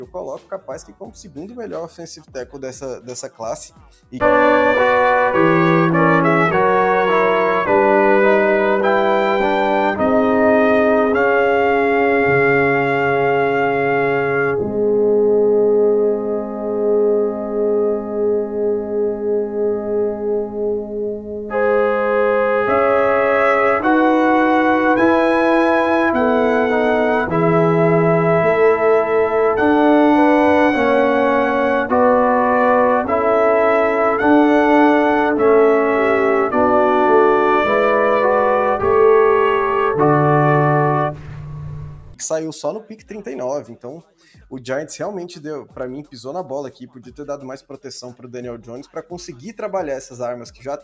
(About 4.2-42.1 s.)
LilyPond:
<<
  \new Staff \with { instrumentName = "trumpet" } { \time 4/4 \tempo 4 = 52 d''4 cis''8 d''16 e''16 cis''4 b'4 | g''4 dis''4 f''2~ | f''4 dis''2.~ | dis''1 |
e''4 fis''4 gis''4 fis''4 | e''2 fis''2 | d''4 e''4 fis''4 e''4 | d''2 cis''4 d''4 | }
  \new Staff \with { instrumentName = "horn" } { \time 4/4 cis''8 b'4 ais'16 gis'16 ais'4 b'4~ | b'4 gis'2.~ | gis'1~ | gis'2. c''4 |
cis''4 b'2 a'4 | gis'4 a'4. b'8 cis''4 | b'4 a'2~ a'8 g'8 | fis'4 b'4 a'2 | }
  \new Staff \with { instrumentName = "trombone" } { \time 4/4 d'8 fis'8 g'8 cis'8 fis'8 e'8 d'8 dis'8 | e'8 d'8 dis'4 cis'2~ | cis'4 c'2.~ | c'2. gis'4~ |
gis'4 fis'4 e'4. dis'8 | e'2 d'4 cis'4 | fis'4 e'4 d'4 cis'4 | d'4 e'8 fis'8 g'4 fis'4 | }
  \new Staff \with { instrumentName = "tuba" } { \time 4/4 b4 e4 fis4 g4~ | g4 c'4 cis'4 cis4~ | cis4 gis2.~ | gis1 |
cis'4 dis'4 e'4 b4 | e4 a4 d'4 ais4 | b4 cis'4 d'4 a4 | b8 a8 gis4 a4 d4 | }
>>